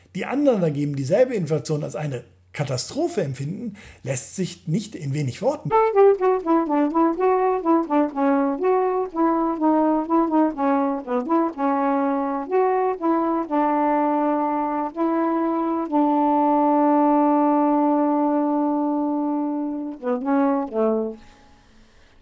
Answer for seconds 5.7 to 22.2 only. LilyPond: \new Staff \with { instrumentName = "saxophone" } { \time 4/4 \tempo 4 = 124 a'8 g'8 fis'8 e'8 d'8 e'8 fis'4 | e'8 d'8 cis'4 fis'4 e'4 | dis'4 e'8 dis'8 cis'4 b8 e'8 | cis'2 fis'4 e'4 |
d'2. e'4~ | e'4 d'2.~ | d'1~ | d'4. b8 cis'4 a4 | }